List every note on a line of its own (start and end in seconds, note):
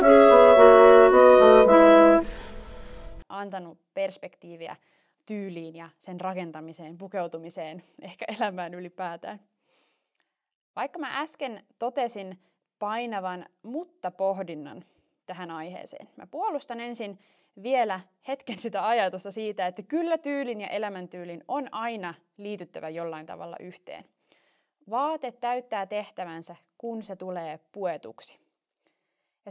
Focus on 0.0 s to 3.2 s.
0.00 0.27 C#4
0.00 0.56 G#4
0.00 1.10 C#5
0.00 1.10 E5
0.30 0.56 B3
0.56 1.10 A#3
0.56 1.65 F#4
1.10 1.38 B3
1.10 2.21 B4
1.10 1.66 D#5
1.39 1.65 A3
1.65 2.19 G#3
1.65 2.22 E4
1.65 2.21 E5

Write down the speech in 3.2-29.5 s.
antanut perspektiiviä tyyliin ja sen rakentamiseen, pukeutumiseen, ehkä elämään ylipäätään. Vaikka mä äsken totesin painavan mutta pohdinnan tähän aiheeseen. Mä puolustan ensin vielä hetken sitä ajatusta siitä, että kyllä tyylin ja elämäntyylin on aina liityttävä jollain tavalla yhteen. Vaate täyttää tehtävänsä, kun se tulee puetuksi. Ja